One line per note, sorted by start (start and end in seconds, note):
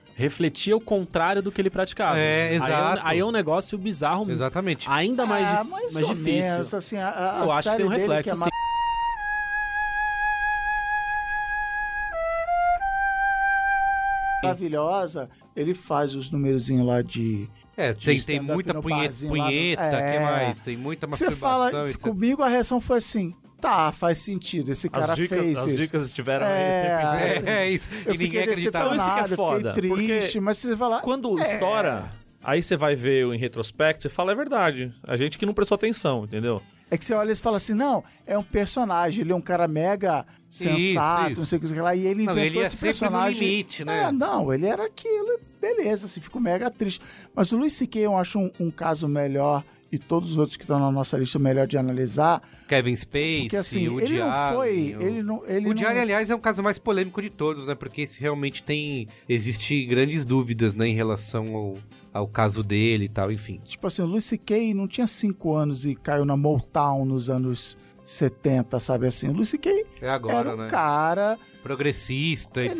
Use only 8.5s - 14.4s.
8.50 9.15 A#5
9.15 12.12 G#5
12.12 12.45 E5
12.45 12.78 F5
12.79 14.43 G5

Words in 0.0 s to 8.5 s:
refletia o contrário do que ele praticava. É, Aí é um- exato. Aí é um, negócio bizarro, Exatamente. ainda mais, Ah, mais mais difícil. menos, assim, a, a, Eu a acho que tem um dele, reflexo, que é sim.